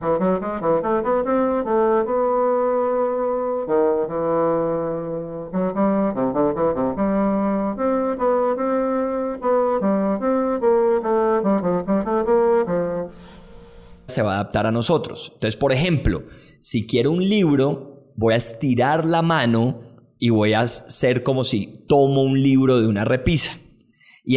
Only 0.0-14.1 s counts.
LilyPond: \new Staff \with { instrumentName = "bassoon" } { \time 4/4 \tempo 4 = 147 e8 fis8 gis8 e8 a8 b8 c'4 | a4 b2.~ | b4 dis4 e2~ | e4. fis8 g4 c8 d8 |
e8 c8 g2 c'4 | b4 c'2 b4 | g4 c'4 ais4 a4 | g8 f8 g8 a8 ais4 f4 | }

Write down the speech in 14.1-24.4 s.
se va a adaptar a nosotros. Entonces, por ejemplo, si quiero un libro, voy a estirar la mano y voy a hacer como si tomo un libro de una repisa. Y